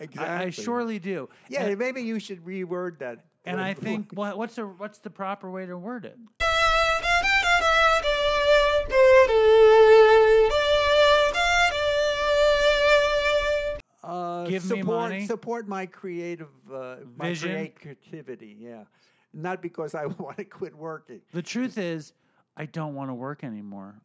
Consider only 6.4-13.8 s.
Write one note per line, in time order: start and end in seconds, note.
6.40 7.01 E5
7.02 7.22 F5
7.22 7.43 G5
7.43 7.60 F5
7.60 8.02 E5
8.02 8.85 D5
8.90 9.27 C5
9.27 10.49 A4
10.49 11.32 D5
11.34 11.71 F5
11.71 13.76 D5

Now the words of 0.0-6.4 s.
I- I, surely do. yeah, And, maybe you should reword that. and I think what, what's the what's the proper way to word it?